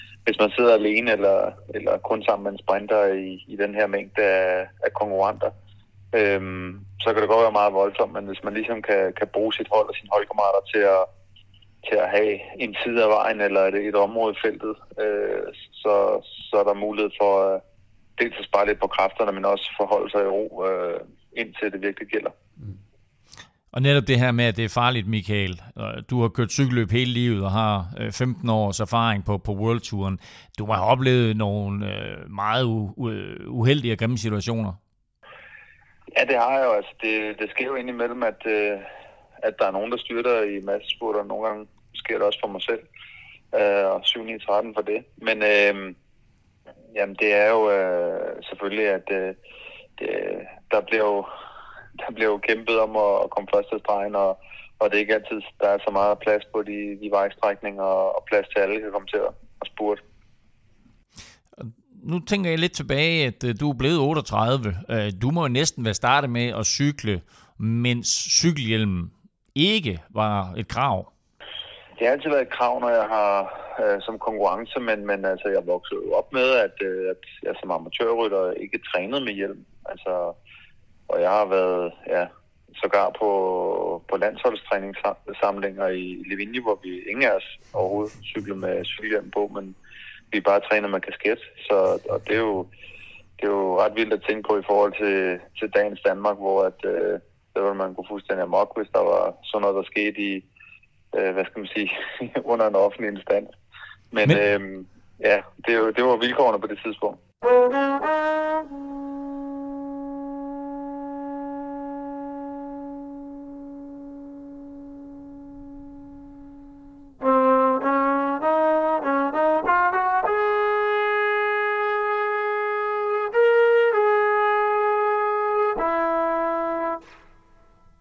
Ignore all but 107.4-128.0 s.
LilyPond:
\new Staff \with { instrumentName = "trombone" } { \time 4/4 \tempo 4 = 98 b8 cis'8 dis'4 cis'2~ | cis'1~ | cis'1~ | cis'1 |
c'4 cis'4 dis'4 cis'8 dis'8 | f'8 fis'8 gis'2.~ | gis'2 ais'4 gis'4~ | gis'2 e'2 | }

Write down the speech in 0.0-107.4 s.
hvis man sidder alene eller, eller kun sammen med en sprinter i, i den her mængde af, af konkurrenter, øhm, så kan det godt være meget voldsomt, men hvis man ligesom kan, kan bruge sit hold og sine holdkammerater til at, til at have en side af vejen eller et, et område i feltet, øh, så, så er der mulighed for at dels at spare lidt på kræfterne, men også forholde sig i ro, øh, indtil det virkelig gælder. Mm. Og netop det her med, at det er farligt, Michael. Du har kørt cykelløb hele livet og har øh, 15 års erfaring på, på World Touren. Du har oplevet nogle øh, meget uheldige og grimme situationer. Ja, det har jeg jo. Altså, det, det sker jo indimellem, at, øh, at der er nogen, der styrter i massesport, og nogle gange sker det også for mig selv. Og 7 9 13 for det. Men øh, jamen, det er jo øh, selvfølgelig, at øh, det, der bliver jo der jo kæmpet om at komme først til stregen, og, og det er ikke altid, der er så meget plads på de, de vejstrækninger, og plads til alle kan komme til at, at spurte. Nu tænker jeg lidt tilbage, at øh, du er blevet 38. Øh, du må jo næsten være startet med at cykle, mens cykelhjelmen ikke var et krav. Det har altid været et krav, når jeg har øh, som konkurrence, men, men altså, jeg voksede op med, at, øh, at jeg som amatørrytter ikke trænede med hjelm. Altså, og jeg har været ja, sågar på, på landsholdstræningssamlinger i Livigny, hvor vi ingen af os overhovedet cykler med cykelhjelm på, men vi bare træner med kasket. Så og det, er jo, det er jo ret vildt at tænke på i forhold til, til dagens Danmark, hvor at, øh, der ville man gå fuldstændig amok, hvis der var sådan noget, der skete i, øh, hvad skal man sige, under en offentlig instans. Men, Men... Øh, ja, det, det var vilkårene på det tidspunkt.